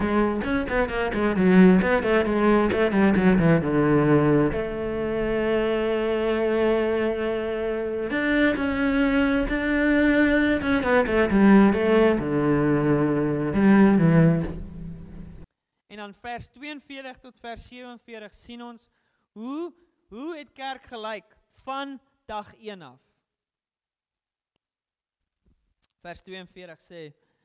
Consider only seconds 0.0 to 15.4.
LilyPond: \new Staff \with { instrumentName = "cello" } { \time 4/4 \tempo 4 = 133 gis4 cis'8 b8 ais8 gis8 fis4 | b8 a8 gis4 a8 g8 fis8 e8 | d2 a2~ | a1~ |
a2 d'4 cis'4~ | cis'4 d'2~ d'8 cis'8 | b8 a8 g4 a4 d4~ | d2 g4 e4 | }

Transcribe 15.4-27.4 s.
En dan vers 42 tot vers 47 sien ons hoe hoe het kerk gelyk van dag 1 af. Vers 42 sê